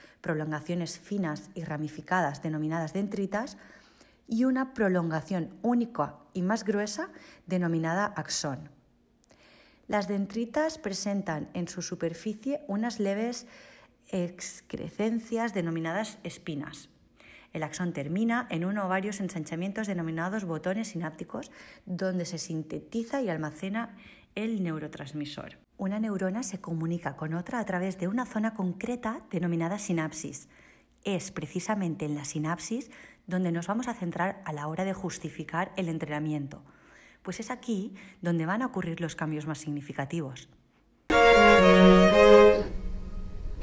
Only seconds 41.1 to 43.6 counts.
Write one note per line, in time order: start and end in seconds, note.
41.10 41.35 A#3
41.10 42.11 A#4
41.10 42.10 C#5
41.10 41.61 F5
41.35 41.57 G#3
41.57 42.07 F#3
41.57 42.62 D#5
42.10 42.60 G#3
42.10 42.62 G#4
42.10 42.61 C5